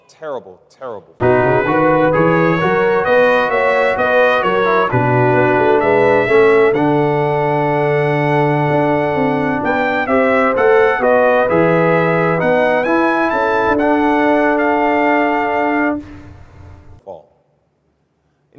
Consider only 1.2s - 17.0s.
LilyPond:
<<
  \new Staff \with { instrumentName = "trumpet" } { \time 4/4 \tempo 4 = 130 b'2 cis''2 | dis''4 e''4 dis''4 cis''4 | b'2 e''2 | fis''1~ |
fis''2~ fis''16 g''4 e''8.~ | e''16 fis''4 dis''4 e''4.~ e''16~ | e''16 fis''4 gis''4 a''4 fis''8.~ | fis''4 f''2. | }
  \new Staff \with { instrumentName = "horn" } { \time 4/4 fis'4 b'2 ais'4 | b'4 cis''4 b'4 ais'4 | fis'2 b'4 a'4~ | a'1~ |
a'2~ a'16 b'4 c''8.~ | c''4~ c''16 b'2~ b'8.~ | b'2~ b'16 a'4.~ a'16~ | a'1 | }
  \new Staff \with { instrumentName = "trombone" } { \time 4/4 dis'4 fis'4 gis'4 fis'4~ | fis'2.~ fis'8 e'8 | d'2. cis'4 | d'1~ |
d'2.~ d'16 g'8.~ | g'16 a'4 fis'4 gis'4.~ gis'16~ | gis'16 dis'4 e'2 d'8.~ | d'1 | }
  \new Staff \with { instrumentName = "tuba" } { \time 4/4 b,8 cis8 dis4 e4 fis4 | b4 ais4 b4 fis4 | b,4 b8 a8 gis4 a4 | d1~ |
d16 d'4 c'4 b4 c'8.~ | c'16 a4 b4 e4.~ e16~ | e16 b4 e'4 cis'8. d'4~ | d'1 | }
>>